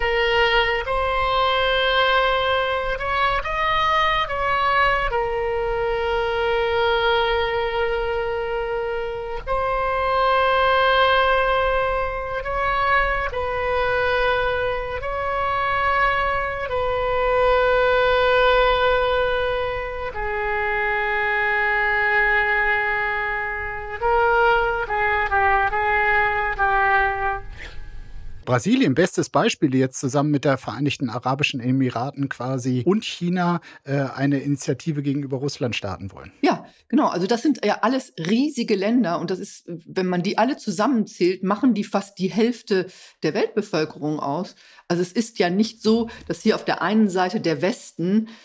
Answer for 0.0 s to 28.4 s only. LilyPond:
\new Staff \with { instrumentName = "oboe" } { \time 4/4 \tempo 4 = 70 ais'4 c''2~ c''8 cis''8 | dis''4 cis''4 ais'2~ | ais'2. c''4~ | c''2~ c''8 cis''4 b'8~ |
b'4. cis''2 b'8~ | b'2.~ b'8 gis'8~ | gis'1 | ais'4 gis'8 g'8 gis'4 g'4 | }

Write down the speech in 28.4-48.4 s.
Brasilien, bestes Beispiel, die jetzt zusammen mit der Vereinigten Arabischen Emiraten quasi und China äh, eine Initiative gegenüber Russland starten wollen. Ja, genau. Also das sind ja alles riesige Länder und das ist, wenn man die alle zusammenzählt, machen die fast die Hälfte der Weltbevölkerung aus. Also es ist ja nicht so, dass hier auf der einen Seite der Westen